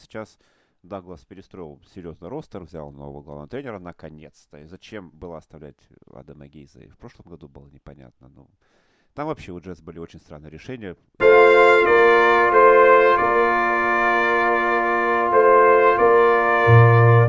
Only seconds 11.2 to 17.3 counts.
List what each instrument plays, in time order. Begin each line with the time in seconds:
11.20 tuba A3, trombone F4, horn C5, trumpet F5
11.85 tuba A#3, horn A#4, trumpet D5
12.51 tuba A3, horn C5, trumpet C5
13.17 tuba A#3, horn A#4, trumpet D5
15.31 tuba A3, trumpet C5, horn C5
15.97 tuba A#3, horn A#4, trumpet D5
16.66 tuba A#2